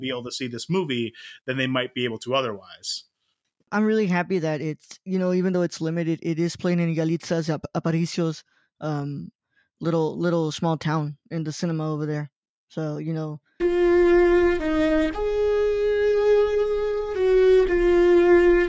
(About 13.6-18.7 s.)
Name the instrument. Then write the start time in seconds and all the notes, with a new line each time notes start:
viola
13.60 F4
14.59 D#4
15.13 G#4
17.15 F#4
17.67 F4